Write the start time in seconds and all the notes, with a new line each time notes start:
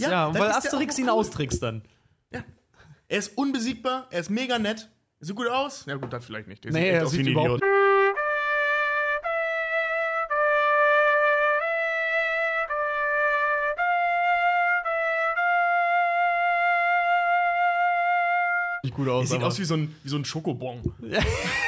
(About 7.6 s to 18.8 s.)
7.61 G4
8.15 D5
9.23 E5
10.29 D5
11.60 E5
12.68 D5
13.77 F5
14.83 E5
15.35 F5